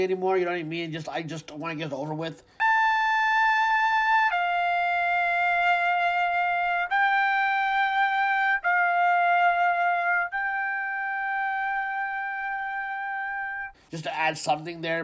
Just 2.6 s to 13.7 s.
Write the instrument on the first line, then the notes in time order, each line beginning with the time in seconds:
trumpet
2.60 A5
4.31 F5
6.89 G5
8.63 F5
10.31 G5